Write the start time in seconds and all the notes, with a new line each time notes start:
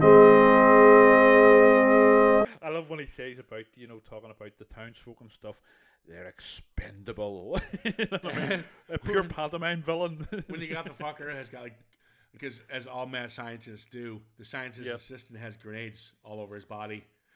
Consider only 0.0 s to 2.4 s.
0.00 G#3 C4 G#4 D#5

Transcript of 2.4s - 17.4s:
I love when he says about you know talking about the townsfolk and stuff. They're expendable. You know I mean? a pure pantomime villain. when you got the fucker has got like because as all mad scientists do, the scientist's Yep. assistant has grenades all over his body,